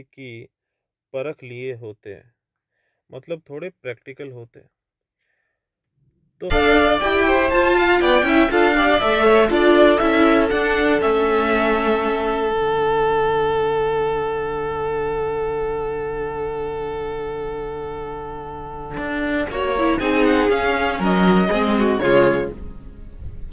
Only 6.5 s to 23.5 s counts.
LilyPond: <<
  \new Staff \with { instrumentName = "violin" } { \time 4/4 \tempo 4 = 120 f''4 g''4 a''4 g''4 | f''4 e''4 d''4 e''4 | fis''4 e''2. | fis''1~ |
fis''1~ | fis''1~ | fis''2. gis''8 fis''8 | f''4 dis''2 cis''4 | }
  \new Staff \with { instrumentName = "violin" } { \time 4/4 d''4. c''4 f''8 d''8 e''8 | a'8 d''4 cis''8 a'2~ | a'1~ | a'1~ |
a'1~ | a'1~ | a'2 cis''4 gis'4~ | gis'4 ais'4 gis'8 fis'8 f'4 | }
  \new Staff \with { instrumentName = "viola" } { \time 4/4 a'4 g'4 f'4. e'8 | f'8 g'8 a'4 f'4 e'4 | d'4 cis'2. | d'1~ |
d'1~ | d'1~ | d'2 fis'8 e'8 dis'4 | cis'2 c'4 gis4 | }
  \new Staff \with { instrumentName = "cello" } { \time 4/4 d'4 e'4 f'4 b8 cis'8 | d'4 a4 d'4 cis'4 | d'4 a2. | d1~ |
d1~ | d1~ | d4 d'4 ais4 c'4 | cis'4 fis4 gis4 cis4 | }
>>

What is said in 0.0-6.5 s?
की परख लिए होते मतलब थोड़े प्रैक्टिकल होते तो